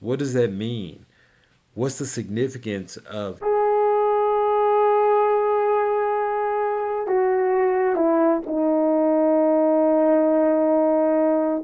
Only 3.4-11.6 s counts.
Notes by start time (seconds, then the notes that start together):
3.41 G#4
7.07 F#4
7.95 E4
8.46 D#4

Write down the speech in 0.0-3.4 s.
What does that mean? What's the significance of